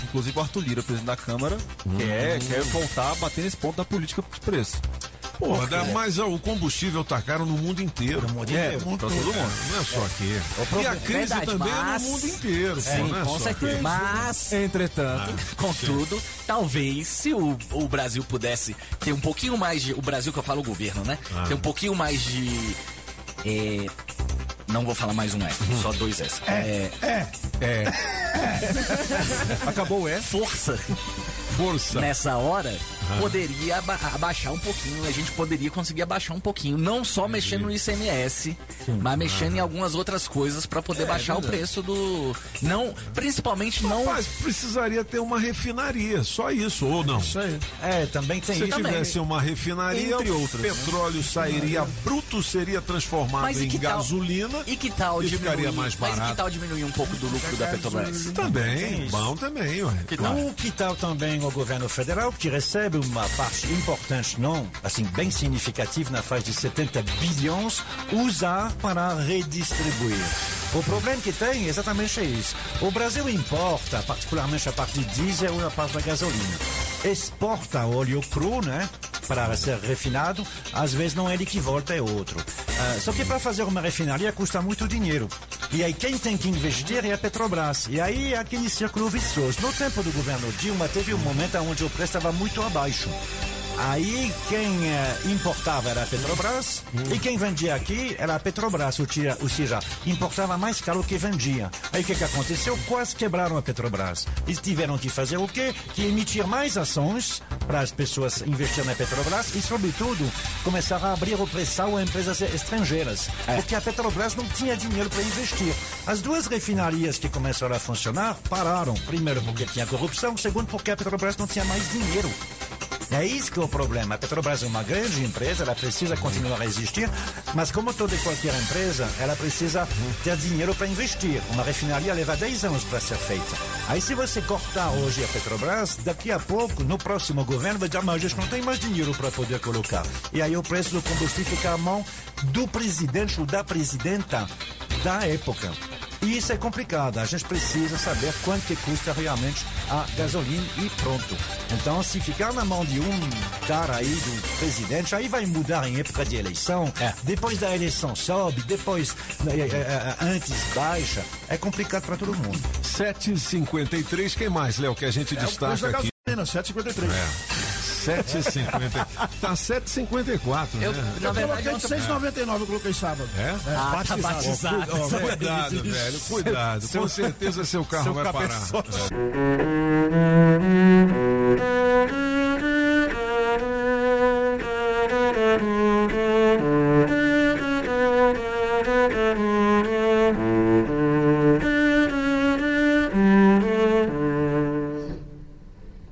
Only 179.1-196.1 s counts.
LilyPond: \new Staff \with { instrumentName = "cello" } { \time 4/4 \tempo 4 = 120 b,8 cis8 dis4 e4 fis4 | b,4 b4 cis'4 d'4 | ais4 b2 ais4 | b8 a8 gis4 a4 d4 |
d'4 cis'8 b4 ais4 b8 | a8 gis4 a4 a,4 d8~ | d4 d'4 cis'4 d'4 | g4 a4 d2 | }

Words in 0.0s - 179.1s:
Inclusive o Arthur Lira, presidente da Câmara, quer, quer voltar a bater nesse ponto da política de preço. Porra, dá- mas ó, o combustível tá caro no mundo inteiro. No mundo É, inteiro. pra todo mundo. Não é só aqui. O E a crise Verdade, também é mas- no mundo inteiro. Sim, pô, não é com só certeza. Mas, Entretanto, contudo, talvez se o, o Brasil pudesse ter um pouquinho mais de. O Brasil que eu falo o governo, né? Ah. Ter um pouquinho mais de. é, não vou falar mais um E, só dois S. É, É. acabou o E. força Força. nessa hora poderia aba- abaixar um pouquinho, a gente poderia conseguir abaixar um pouquinho, não só mexendo no ICMS, mas mexendo em algumas outras coisas para poder baixar o verdade. preço do não, principalmente não Mas precisaria ter uma refinaria, só isso, ou não? Isso aí. É, também tem Se isso. tivesse uma refinaria, Entre o outras, né? petróleo sairia bruto, seria transformado Mas em gasolina e que tal e diminuir, ficaria mais mas e que barato. tal diminuir um pouco do lucro da Petrobras? Também, bom também, ué. Que tal? O que tal também o governo federal, que recebe uma parte importante, não, assim, bem significativa, na faixa de 70 bilhões, usar para redistribuir. O problema que tem é exatamente isso. O Brasil importa, particularmente a parte de diesel e a parte da gasolina. Exporta óleo cru, né? Para ser refinado, às vezes não é ele que volta, é outro. Ah, só que para fazer uma refinaria custa muito dinheiro. E aí quem tem que investir é a Petrobras. E aí é aquele círculo vicioso. No tempo do governo Dilma teve um momento onde o preço estava muito abaixo. Aí quem eh, importava era a Petrobras e quem vendia aqui era a Petrobras, ou seja, ou seja, importava mais caro que vendia. Aí o que, que aconteceu? Quase quebraram a Petrobras. Eles tiveram que fazer o quê? Que emitir mais ações para as pessoas investir na Petrobras e, sobretudo, começar a abrir o pressão a empresas estrangeiras. Porque a Petrobras não tinha dinheiro para investir. As duas refinarias que começaram a funcionar pararam. Primeiro porque tinha corrupção, segundo porque a Petrobras não tinha mais dinheiro. É isso que é o problema. A Petrobras é uma grande empresa, ela precisa continuar a existir, mas como toda e qualquer empresa, ela precisa ter dinheiro para investir. Uma refinaria leva 10 anos para ser feita. Aí se você cortar hoje a Petrobras, daqui a pouco, no próximo governo, vai dizer, mas a gente não tem mais dinheiro para poder colocar. E aí o preço do combustível fica à mão do presidente ou da presidenta da época. E isso é complicado. A gente precisa saber quanto que custa realmente a gasolina e pronto. Então, se ficar na mão de um cara aí, do presidente, aí vai mudar em época de eleição. Depois da eleição sobe, depois eh, eh, eh, antes baixa. É complicado para todo mundo. 7h53, quem mais, Léo, que a gente É destaca aqui? gasolina, 7,53. É. 7,50. Tá 7,54, né? Eu- Eu coloquei de 6,99, eu coloquei sábado. É? Ah, tá batizado. Ó, Cuidado, velho, cuidado. Com certeza seu carro seu vai parar. É.